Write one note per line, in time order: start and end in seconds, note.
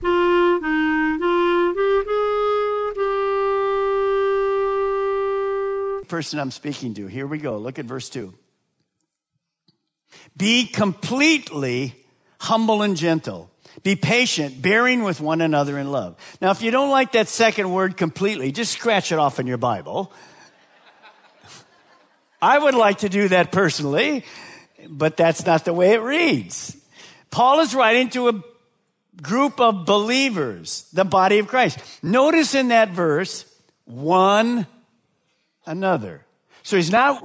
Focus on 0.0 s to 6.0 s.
0.02 0.60 F4
0.60 1.18 D#4
1.18 1.74 F4
1.74 2.03 G4
2.04 2.93 G#4
2.95 6.03 G4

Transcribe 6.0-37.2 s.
person I'm speaking to. Here we go. Look at verse 2. Be completely humble and gentle. Be patient, bearing with one another in love. Now, if you don't like that second word completely, just scratch it off in your Bible. I would like to do that personally, but that's not the way it reads. Paul is writing to a group of believers, the body of Christ. Notice in that verse, one another. So he's not